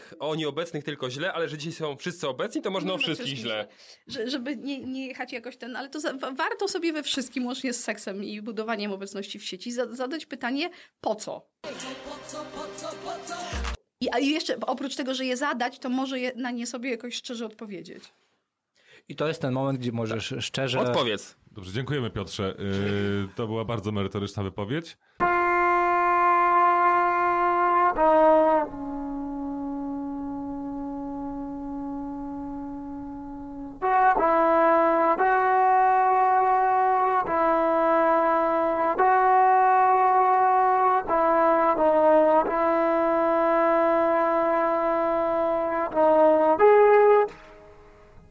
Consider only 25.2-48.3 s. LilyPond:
\new Staff \with { instrumentName = "trombone" } { \time 4/4 \tempo 4 = 87 f'1 | dis'4 cis'2.~ | cis'1~ | cis'8 fis'8 e'4. fis'4.~ |
fis'4. e'2~ e'8 | fis'2. e'4 | dis'4 e'2.~ | e'2 dis'4 gis'4 | }